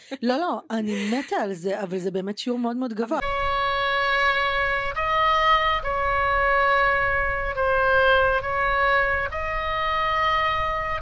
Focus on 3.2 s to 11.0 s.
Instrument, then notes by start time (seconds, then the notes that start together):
oboe
3.20 C#5
4.95 D#5
5.83 C#5
7.55 C5
8.42 C#5
9.31 D#5